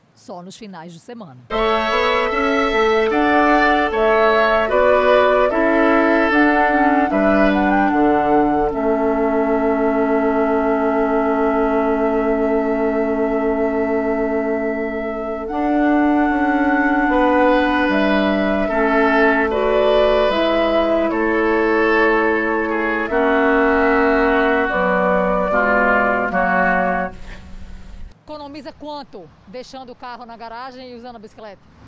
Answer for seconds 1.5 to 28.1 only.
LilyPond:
<<
  \new Staff \with { instrumentName = "flute" } { \time 4/4 \tempo 4 = 75 e''2 fis''4 e''4 | d''4 e''4 fis''4 e''8 fis''16 g''16 | fis''4 e''2.~ | e''1~ |
e''4. fis''2~ fis''8~ | fis''8 e''2 d''4 e''8~ | e''8 cis''2~ cis''8 e''4~ | e''4 d''2 cis''4 | }
  \new Staff \with { instrumentName = "oboe" } { \time 4/4 cis''4 e''4 d''4 cis''4 | b'4 a'2 b'4 | a'1~ | a'1~ |
a'2.~ a'8 b'8~ | b'4. a'4 b'4.~ | b'8 a'2 gis'8 fis'4~ | fis'2 f'4 fis'4 | }
  \new Staff \with { instrumentName = "clarinet" } { \time 4/4 a'1 | fis'4 e'4 d'8 cis'8 d'4~ | d'4 cis'2.~ | cis'1~ |
cis'4. d'2~ d'8~ | d'4. cis'4 fis'4 e'8~ | e'2. cis'4~ | cis'4 fis4 gis4 ais4 | }
  \new Staff \with { instrumentName = "bassoon" } { \time 4/4 a8 b8 cis'8 a8 d'4 a4 | b4 cis'4 d'4 g4 | d4 a2.~ | a1~ |
a4. d'4 cis'4 b8~ | b8 g4 a2 gis8~ | gis8 a2~ a8 ais4~ | ais4 b4 b,4 fis4 | }
>>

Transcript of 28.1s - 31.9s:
Economiza quanto deixando o carro na garagem e usando a bicicleta?